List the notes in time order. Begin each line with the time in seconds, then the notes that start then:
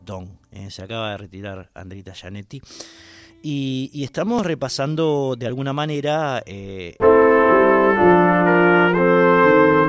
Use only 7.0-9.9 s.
7.00 A3 C4 E4 A4
7.49 G3
7.95 F3 D4 F4
8.45 A#4
8.92 C4 A4 C5
9.43 D#3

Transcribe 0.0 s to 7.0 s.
Don? Eh, se acaba de retirar Andrita Gianetti. Y, estamos repasando de alguna manera eh,